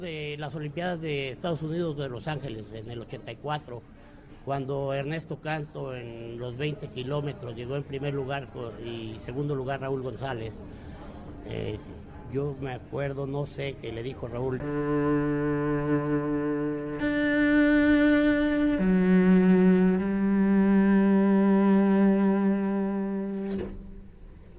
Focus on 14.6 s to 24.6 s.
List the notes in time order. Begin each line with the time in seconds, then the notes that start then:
14.60 D3
16.99 D4
18.78 F#3
19.98 G3